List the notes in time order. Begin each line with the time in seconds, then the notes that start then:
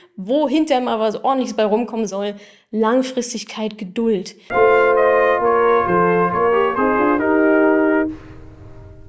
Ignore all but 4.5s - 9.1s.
4.50 A3 F4 C5 F5
4.96 D#5
5.39 A#3 A#4 C#5
5.86 F3 A4 C5
6.31 A#3 A#4 C#5
6.52 G4
6.75 C4 D#4 G#4 C5
6.97 D4 F4
7.18 D#4 G4 A#4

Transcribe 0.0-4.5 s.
wo hinterher mal was ordentliches bei rumkommen soll. Langfristigkeit, Geduld.